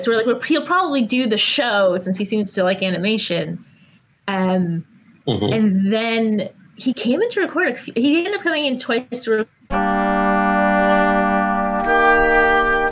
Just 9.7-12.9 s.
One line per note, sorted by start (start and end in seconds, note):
9.70 11.84 G3
9.70 12.91 A#3
9.70 11.84 D4
9.70 12.91 G4
11.84 12.91 D#3
11.84 12.91 G4